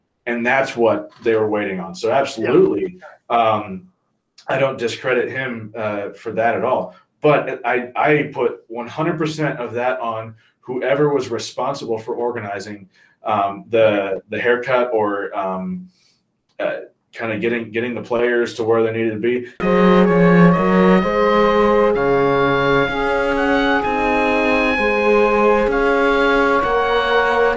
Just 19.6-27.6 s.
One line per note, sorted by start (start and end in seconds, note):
19.60 20.09 F#3
19.60 20.54 G#4
19.60 20.06 C5
19.60 20.05 D#5
20.05 20.56 F3
20.05 20.51 C#5
20.05 21.00 C#5
20.52 21.03 F#3
20.52 21.01 A#4
20.52 21.92 D#5
21.02 21.95 G#3
21.02 22.89 G#4
21.02 21.94 C5
21.94 22.88 C#3
21.94 22.88 C#5
21.94 23.35 F5
22.88 23.81 C#4
22.88 23.83 C#4
22.88 24.75 G#4
23.36 23.83 F#5
23.83 24.78 C4
23.83 24.78 D#4
23.83 25.70 G#5
24.77 25.67 G#3
24.77 26.62 G#4
24.77 25.69 C5
25.67 26.61 C#4
25.67 27.57 C#5
25.67 26.63 F5
26.62 27.57 A#3
26.62 27.56 A#4
26.62 27.56 F#5